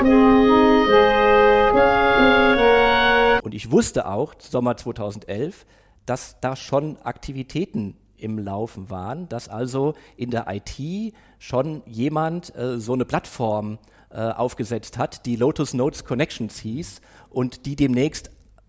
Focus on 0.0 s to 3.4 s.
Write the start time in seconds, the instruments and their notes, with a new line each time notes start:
0.00 tuba C4, saxophone C4, oboe D#5
0.07 clarinet G#4
0.45 saxophone D#4
0.86 tuba G#3, saxophone G#4, clarinet C5
1.73 tuba C#4, clarinet C#5, oboe F5
2.17 tuba C4
2.56 tuba A#3, saxophone A#4, oboe F#5